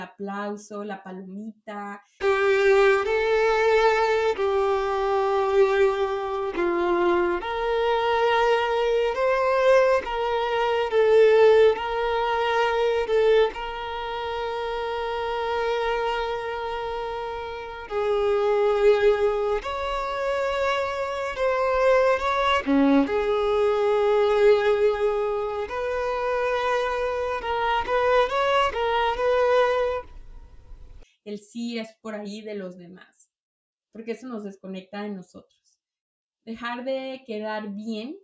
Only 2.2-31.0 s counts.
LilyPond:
\new Staff \with { instrumentName = "violin" } { \time 4/4 \tempo 4 = 69 g'4 a'4. g'4.~ | g'4 f'4 ais'2 | c''4 ais'4 a'4 ais'4~ | ais'8 a'8 ais'2.~ |
ais'2 gis'2 | cis''2 c''4 cis''8 cis'8 | gis'2. b'4~ | b'4 ais'8 b'8 cis''8 ais'8 b'4 | }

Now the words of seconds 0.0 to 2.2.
aplauso, la palomita,